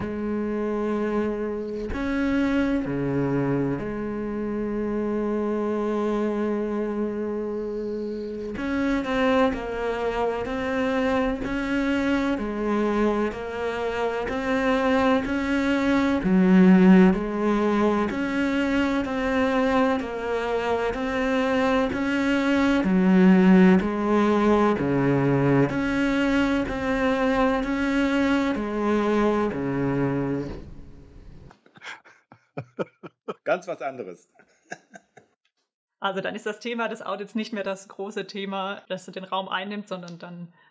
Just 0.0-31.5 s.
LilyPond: \new Staff \with { instrumentName = "cello" } { \time 4/4 \tempo 4 = 63 gis2 cis'4 cis4 | gis1~ | gis4 cis'8 c'8 ais4 c'4 | cis'4 gis4 ais4 c'4 |
cis'4 fis4 gis4 cis'4 | c'4 ais4 c'4 cis'4 | fis4 gis4 cis4 cis'4 | c'4 cis'4 gis4 cis4 | }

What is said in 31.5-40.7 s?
Ganz was anderes. Also dann ist das Thema des Audits nicht mehr das große Thema, das den Raum einnimmt, sondern dann